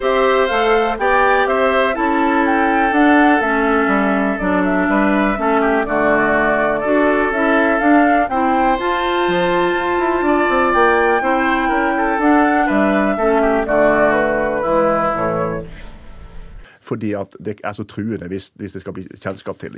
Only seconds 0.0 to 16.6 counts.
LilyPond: <<
  \new Staff \with { instrumentName = "flute" } { \time 4/4 \tempo 4 = 123 e''4 f''4 g''4 e''4 | a''4 g''4 fis''4 e''4~ | e''4 d''8 e''2~ e''8 | d''2. e''4 |
f''4 g''4 a''2~ | a''2 g''2~ | g''4 fis''4 e''2 | d''4 b'2 cis''4 | }
  \new Staff \with { instrumentName = "oboe" } { \time 4/4 c''2 d''4 c''4 | a'1~ | a'2 b'4 a'8 g'8 | fis'2 a'2~ |
a'4 c''2.~ | c''4 d''2 c''4 | ais'8 a'4. b'4 a'8 g'8 | fis'2 e'2 | }
  \new Staff \with { instrumentName = "clarinet" } { \time 4/4 g'4 a'4 g'2 | e'2 d'4 cis'4~ | cis'4 d'2 cis'4 | a2 fis'4 e'4 |
d'4 e'4 f'2~ | f'2. e'4~ | e'4 d'2 cis'4 | a2 gis4 e4 | }
  \new Staff \with { instrumentName = "bassoon" } { \time 4/4 c'4 a4 b4 c'4 | cis'2 d'4 a4 | g4 fis4 g4 a4 | d2 d'4 cis'4 |
d'4 c'4 f'4 f4 | f'8 e'8 d'8 c'8 ais4 c'4 | cis'4 d'4 g4 a4 | d2 e4 a,4 | }
>>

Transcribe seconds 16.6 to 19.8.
Fordi at det er så truende hvis, hvis det skal bli kjennskap til.